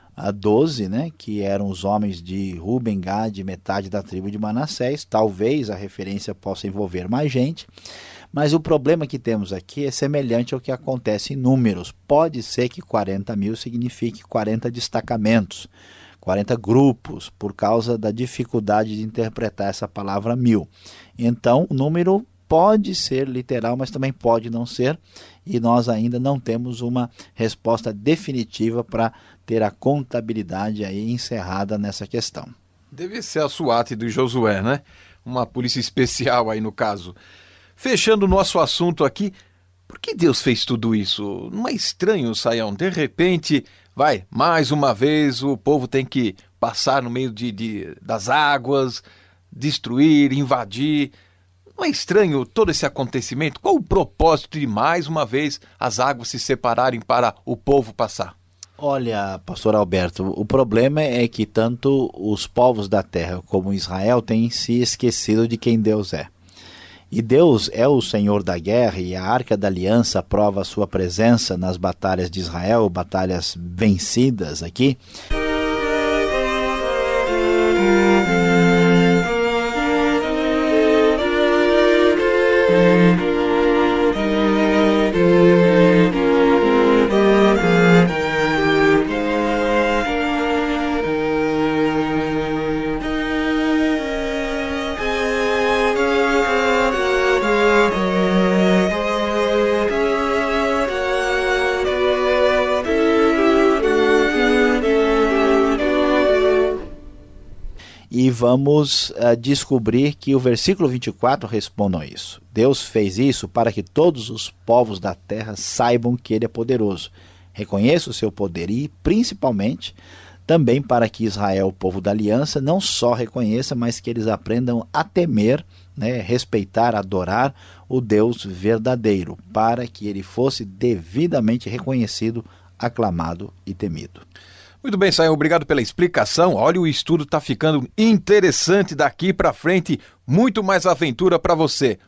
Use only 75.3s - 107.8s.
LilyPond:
<<
  \new Staff \with { instrumentName = "violin" } { \time 4/4 \tempo 4 = 61 dis''2 f''2~ | f''4 dis''4 d''4 c''4 | ais'4 dis''4 c''4 ais'4 | dis''8 f''8 g''4 f''2 |
g''1 | gis''4 f''4 fis''8 f''8 dis''4~ | dis''4 e''4 fis''4 d''4 | e''4 fis''4 e''4 d''4 | }
  \new Staff \with { instrumentName = "violin" } { \time 4/4 ais'4 c''4. ais'8 a'4 | ais'4. a'8 ais'4 a'4 | f'4 ais'4 a'4 f'4 | g'8 gis'8 ais'8 g'8 c''4 ais'4~ |
ais'2 dis''2~ | dis''4 cis''2. | c''4 cis''2 b'4 | a'8 g'8 fis'8 gis'8 a'8 g'8 fis'4 | }
  \new Staff \with { instrumentName = "viola" } { \time 4/4 g'2 f'4 c'4 | ais8 d'8 dis'4 f'4. dis'8 | d'4 dis'4 f'8 dis'8 cis'8 c'8 | ais4 dis'2 d'4 |
dis'2 ais'2 | gis'2 fis'8 gis'8 ais'4 | gis'2 fis'2 | e'4 a8 b8 cis'4 d'8 fis'8 | }
  \new Staff \with { instrumentName = "cello" } { \time 4/4 dis'8 d'8 c'8 ais8 a8 g8 f4 | ais4 c'4 d'8 dis'8 f'8 f8 | ais4 g4 f4 ais8 gis8 | g8 f8 dis4 gis4 ais4 |
dis2 dis'4 cis'4 | c'4 cis'8 c'8 ais8 gis8 fis4 | gis4 cis'4 ais4 b4 | cis'4 d'4 a4 b8 a8 | }
>>